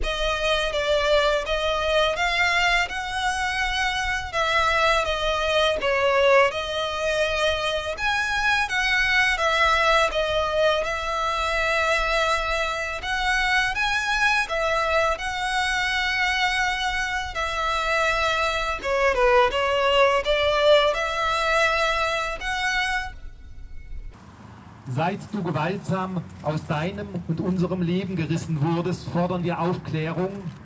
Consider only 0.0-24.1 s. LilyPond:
\new Staff \with { instrumentName = "violin" } { \time 4/4 \tempo 4 = 83 dis''4 d''4 dis''4 f''4 | fis''2 e''4 dis''4 | cis''4 dis''2 gis''4 | fis''4 e''4 dis''4 e''4~ |
e''2 fis''4 gis''4 | e''4 fis''2. | e''2 cis''8 b'8 cis''4 | d''4 e''2 fis''4 | }